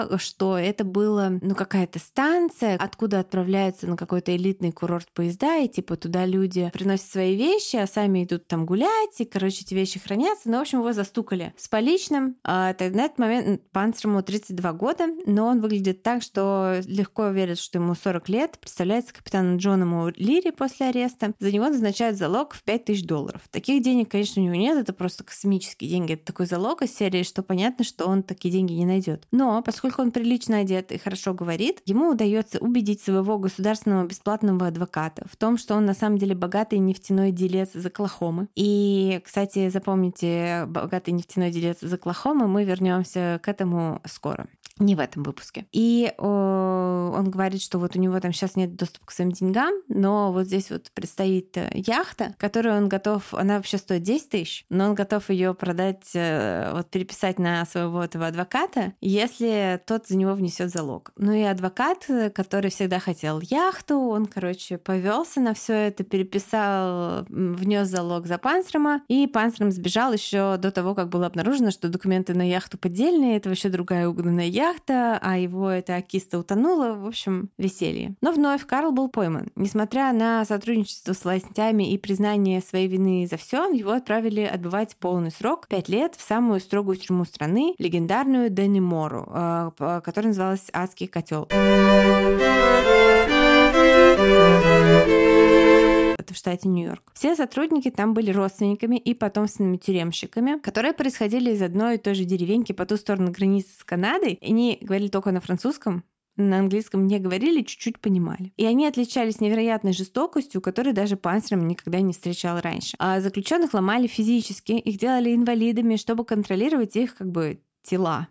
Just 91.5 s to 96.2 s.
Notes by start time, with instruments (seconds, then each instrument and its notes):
91.50 cello G3, viola G4, violin B4 D5
92.38 cello C4, violin C5 E5
92.59 cello B3
92.83 cello A3, viola A4, violin F5
93.27 cello B3, viola D4, violin D5 G5
93.71 cello C4, viola E4, violin C5 E5
93.94 viola F4
94.16 cello G3, viola G4, violin B4 D5
94.38 cello F3
94.61 cello E3, viola G#4, violin E5
94.85 violin D5
95.04 cello A3, viola E4, violin A4 C5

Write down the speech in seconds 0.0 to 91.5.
что это было, ну, какая-то станция, откуда отправляются на какой-то элитный курорт поезда, и типа туда люди приносят свои вещи, а сами идут там гулять, и, короче, эти вещи хранятся. Ну, в общем, его застукали с поличным. А, на этот момент Панцерму 32 года, но он выглядит так, что легко верит, что ему 40 лет. Представляется капитану Джону Лири после ареста, за него назначают залог в 5000 долларов. Таких денег, конечно, у него нет, это просто космические деньги. Это такой залог из серии, что понятно, что он такие деньги не найдет. Но поскольку он прилично одет и хорошо говорит, ему удается убедить своего государственного бесплатного адвоката в том, что он на самом деле богатый нефтяной делец из Оклахомы. И, кстати, запомните, богатый нефтяной делец из Оклахомы, мы вернемся к этому скоро. Не в этом выпуске. И о, он говорит, что вот у него там сейчас нет доступа к своим деньгам, но вот здесь вот предстоит э, яхта, которую он готов, она вообще стоит 10 тысяч, но он готов ее продать, э, вот переписать на своего этого адвоката, если тот за него внесет залог. Ну и адвокат, который всегда хотел яхту, он, короче, повелся на все это, переписал, внес залог за Панстрома, и Панстром сбежал еще до того, как было обнаружено, что документы на яхту поддельные, это вообще другая угнанная яхта, яхта, а его эта киста утонула. В общем, веселье. Но вновь Карл был пойман. Несмотря на сотрудничество с властями и признание своей вины за все, его отправили отбывать полный срок, 5 лет, в самую строгую тюрьму страны, легендарную Денимору, э, которая называлась Адский котел.